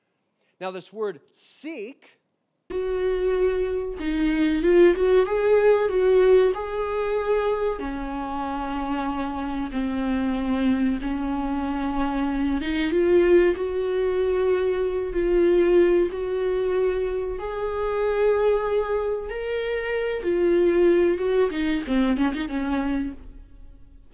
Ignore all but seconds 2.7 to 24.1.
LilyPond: \new Staff \with { instrumentName = "viola" } { \time 4/4 \tempo 4 = 94 fis'2 dis'4 f'8 fis'8 | gis'4 fis'4 gis'2 | cis'2. c'4~ | c'4 cis'2~ cis'8 dis'8 |
f'4 fis'2~ fis'8 f'8~ | f'4 fis'2 gis'4~ | gis'2 ais'4. f'8~ | f'4 fis'8 dis'8 c'8 cis'16 dis'16 cis'4 | }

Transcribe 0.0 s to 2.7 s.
Now, this word seek